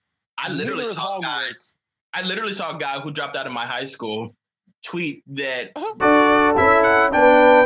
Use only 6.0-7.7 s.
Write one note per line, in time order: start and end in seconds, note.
6.00 6.57 D4
6.00 6.55 F#4
6.00 7.12 A4
6.00 6.55 D5
6.56 7.14 C#4
6.56 7.12 E4
6.56 6.82 E5
6.82 7.10 F#5
7.12 7.65 B3
7.12 7.65 D4
7.12 7.65 B4
7.12 7.65 G5